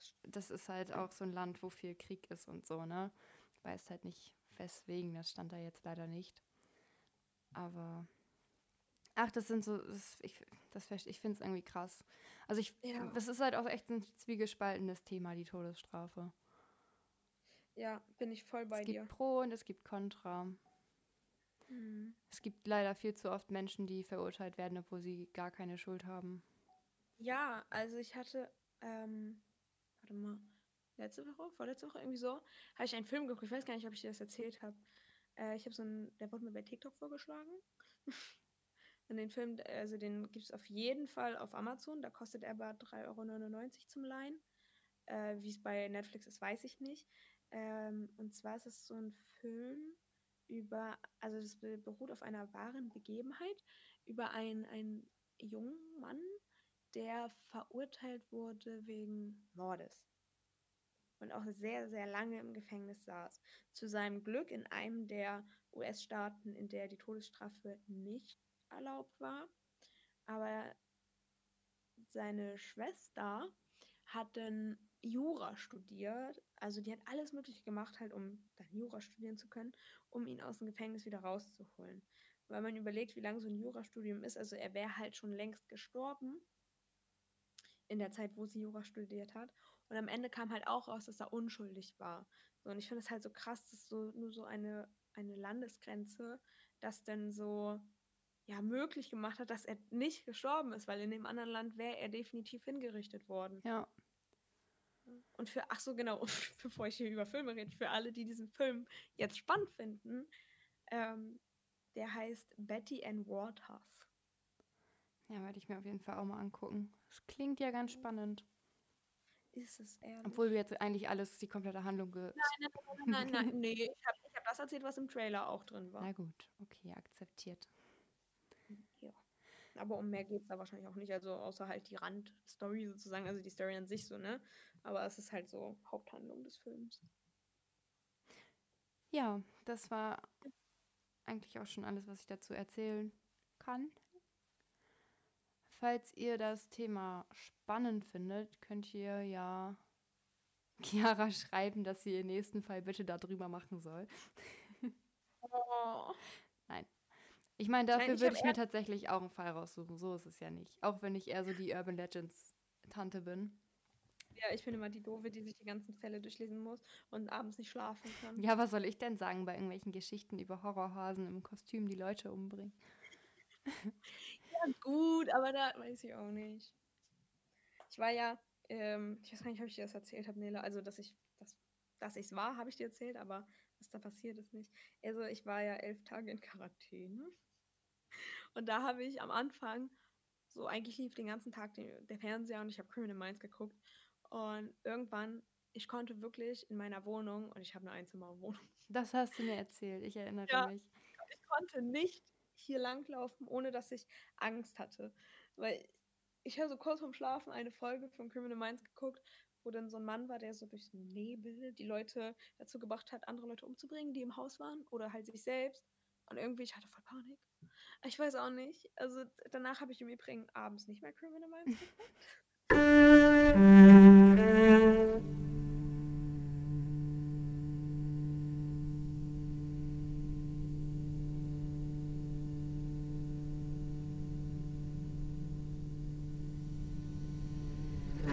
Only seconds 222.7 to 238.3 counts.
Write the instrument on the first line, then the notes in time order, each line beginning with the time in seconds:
cello
222.74 D4
223.54 G3
224.36 A3
225.17 D3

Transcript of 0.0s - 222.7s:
das ist halt auch so ein Land, wo viel Krieg ist und so, ne? Du weißt halt nicht, weswegen, das stand da jetzt leider nicht. Aber ach, das sind so, das, ich, das, ich finde es irgendwie krass. Also ich, ja. das ist halt auch echt ein zwiegespaltenes Thema, die Todesstrafe. Ja, bin ich voll bei dir. Es gibt Pro und es gibt Contra. Mhm. Es gibt leider viel zu oft Menschen, die verurteilt werden, obwohl sie gar keine Schuld haben. Ja, also ich hatte, ähm, warte mal, letzte Woche, vorletzte Woche irgendwie so, habe ich einen Film geguckt. Ich weiß gar nicht, ob ich dir das erzählt habe. Äh, ich habe so einen, der wurde mir bei TikTok vorgeschlagen. Und den Film, also den gibt es auf jeden Fall auf Amazon. Da kostet er aber 3,99 Euro zum Leihen. Äh, Wie es bei Netflix ist, weiß ich nicht. Ähm, und zwar ist es so ein Film über, also das beruht auf einer wahren Begebenheit, über einen, einen jungen Mann, der verurteilt wurde wegen Mordes und auch sehr, sehr lange im Gefängnis saß. Zu seinem Glück in einem der US-Staaten, in der die Todesstrafe nicht erlaubt war. Aber seine Schwester hat dann Jura studiert. Also die hat alles Mögliche gemacht, halt, um dann Jura studieren zu können, um ihn aus dem Gefängnis wieder rauszuholen. Weil man überlegt, wie lange so ein Jurastudium ist. Also er wäre halt schon längst gestorben in der Zeit, wo sie Jura studiert hat. Und am Ende kam halt auch raus, dass er unschuldig war. So, und ich finde es halt so krass, dass so nur so eine, eine Landesgrenze das dann so ja, möglich gemacht hat, dass er nicht gestorben ist, weil in dem anderen Land wäre er definitiv hingerichtet worden. Ja. Und für, ach so, genau, bevor ich hier über Filme rede, für alle, die diesen Film jetzt spannend finden, ähm, der heißt Betty and Waters. Ja, werde ich mir auf jeden Fall auch mal angucken. Das klingt ja ganz spannend. Ist es ehrlich? Obwohl du jetzt eigentlich alles, die komplette Handlung. Nein, nein, nein, nein, nein, nee. Ich habe ich hab das erzählt, was im Trailer auch drin war. Na gut, okay, akzeptiert. Ja. Aber um mehr geht es da wahrscheinlich auch nicht. Also außer halt die Randstory sozusagen, also die Story an sich so, ne? Aber es ist halt so Haupthandlung des Films. Ja, das war eigentlich auch schon alles, was ich dazu erzählen kann. Falls ihr das Thema spannend findet, könnt ihr ja Chiara schreiben, dass sie im nächsten Fall bitte darüber machen soll. Oh. Nein. Ich meine, dafür Nein, ich würde hab ich mir tatsächlich auch einen Fall raussuchen. So ist es ja nicht. Auch wenn ich eher so die Urban Legends Tante bin. Ja, ich bin immer die Doofe, die sich die ganzen Fälle durchlesen muss und abends nicht schlafen kann. Ja, was soll ich denn sagen bei irgendwelchen Geschichten über Horrorhasen im Kostüm, die Leute umbringen? Ja, gut, aber da weiß ich auch nicht. Ich war ja, ähm, ich weiß gar nicht, ob ich dir das erzählt habe, Nele. Also, dass ich, dass, dass ich es war, habe ich dir erzählt, aber was da passiert ist nicht. Also, ich war ja elf Tage in Quarantäne. Und da habe ich am Anfang, so eigentlich lief den ganzen Tag den, der Fernseher und ich habe Criminal Minds geguckt. Und irgendwann, ich konnte wirklich in meiner Wohnung, und ich habe eine Einzimmerwohnung, Das hast du mir erzählt, ich erinnere Ja. mich. ich konnte nicht hier langlaufen, ohne dass ich Angst hatte. Weil ich habe so kurz vorm Schlafen eine Folge von Criminal Minds geguckt, wo dann so ein Mann war, der so durch so einen Nebel die Leute dazu gebracht hat, andere Leute umzubringen, die im Haus waren oder halt sich selbst. Und irgendwie, ich hatte voll Panik. Ich weiß auch nicht. Also danach habe ich im Übrigen abends nicht mehr Criminal Minds geguckt.